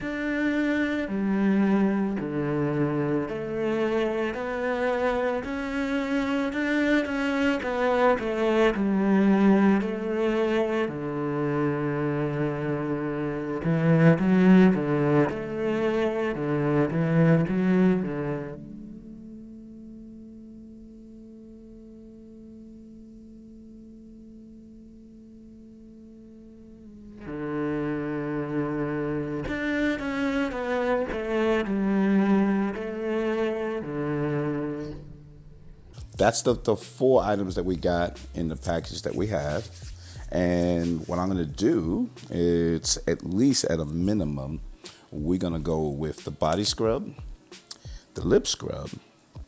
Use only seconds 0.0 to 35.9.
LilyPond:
\new Staff \with { instrumentName = "cello" } { \time 4/4 \tempo 4 = 55 d'4 g4 d4 a4 | b4 cis'4 d'8 cis'8 b8 a8 | g4 a4 d2~ | d8 e8 fis8 d8 a4 d8 e8 |
fis8 d8 a2.~ | a1~ | a4 d2 d'8 cis'8 | b8 a8 g4 a4 d4 | }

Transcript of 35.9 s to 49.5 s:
that's the, the four items that we got in the package that we have. And what I'm going to do is at least at a minimum, we're going to go with the body scrub, the lip scrub,